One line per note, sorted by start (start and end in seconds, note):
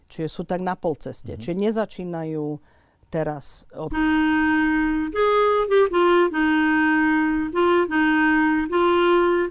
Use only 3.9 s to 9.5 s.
3.91 5.11 D#4
5.12 5.68 G#4
5.68 5.88 G4
5.90 6.30 F4
6.30 7.50 D#4
7.52 7.87 F4
7.87 8.67 D#4
8.69 9.49 F4